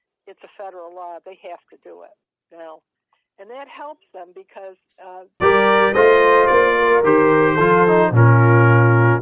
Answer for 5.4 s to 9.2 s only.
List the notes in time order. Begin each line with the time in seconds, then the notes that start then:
5.40 G3 G4 A#4 D5
5.92 A3 F4 C5 D#5
6.46 A#3 D5
6.78 A#4
7.03 D#3 G4 C5
7.54 F3 F4 A4
7.87 D#4
8.11 A#2 C#4 F4 A#4